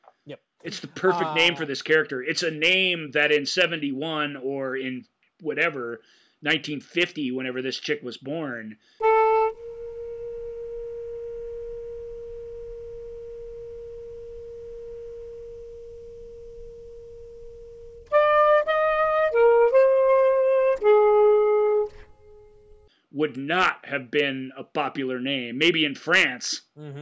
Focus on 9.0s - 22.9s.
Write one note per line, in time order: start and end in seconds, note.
9.00 9.51 A4
9.51 18.08 A#4
18.10 18.64 D5
18.65 19.31 D#5
19.31 19.71 A#4
19.71 20.78 C5
20.81 21.88 G#4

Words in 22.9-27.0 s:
would not have been a popular name. Maybe in France, mhm.